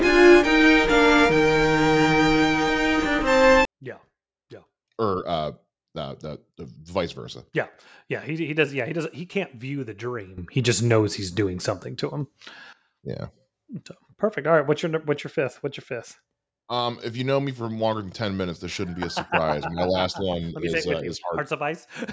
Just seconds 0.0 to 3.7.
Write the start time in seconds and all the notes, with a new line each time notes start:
0.00 D4 F4 G#5
0.43 D#4 A#4 G5
0.89 A#3 D4 F5
1.29 D#3 D#4 G5
2.67 D#4
3.04 D4
3.21 C4 C5 A5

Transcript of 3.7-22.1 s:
Yeah. Yeah. Or uh the, the, the vice versa. Yeah. Yeah, he he does yeah, he doesn't he can't view the dream. He just knows he's doing something to him. Yeah. So, perfect. All right, what's your what's your fifth? What's your fifth? Um, if you know me for longer than ten minutes, this shouldn't be a surprise. My last one Let me say is, uh, is Heart, Hearts of Ice.